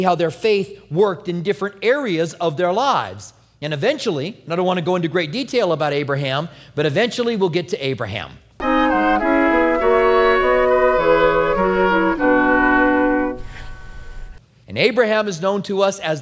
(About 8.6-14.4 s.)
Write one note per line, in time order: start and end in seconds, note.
8.60 8.91 C4
8.60 9.19 D#4
8.60 8.89 D#5
8.60 8.90 G#5
8.89 9.21 G#3
8.89 9.18 C5
8.89 9.19 F#5
9.19 9.50 C#4
9.19 9.78 E4
9.19 9.78 G#4
9.19 10.37 E5
9.50 9.80 B3
9.78 10.40 A#3
9.78 10.97 F#4
9.78 10.69 C#5
10.39 10.97 B3
10.39 10.98 D#5
10.69 11.56 B4
10.97 11.55 E3
10.97 11.57 G#4
10.97 12.17 C#5
11.55 12.14 F#3
11.55 11.88 F#4
11.55 12.15 A#4
11.89 12.16 E4
12.16 13.38 B2
12.16 13.35 D4
12.16 13.37 F#4
12.16 13.37 B4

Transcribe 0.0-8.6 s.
how their faith worked in different areas of their lives. And eventually, and I don't want to go into great detail about Abraham, but eventually we'll get to Abraham.